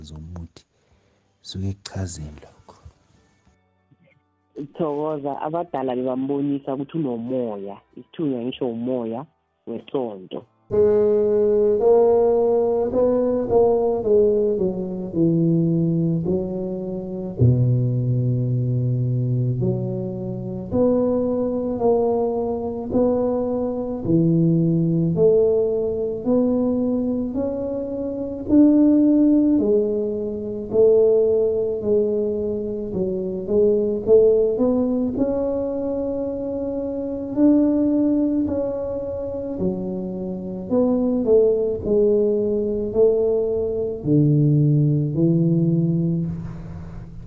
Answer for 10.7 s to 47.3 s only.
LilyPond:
\new Staff \with { instrumentName = "tuba" } { \time 4/4 \tempo 4 = 54 gis4 ais4 b8 ais8 gis8 fis8 | e4 fis4 b,2 | fis4 b4 ais4 b4 | e4 a4 b4 cis'4 |
d'4 gis4 a4 gis4 | fis8 gis8 a8 b8 cis'2 | d'4 cis'4 fis4 b8 a8 | gis4 a4 d4 e4 | }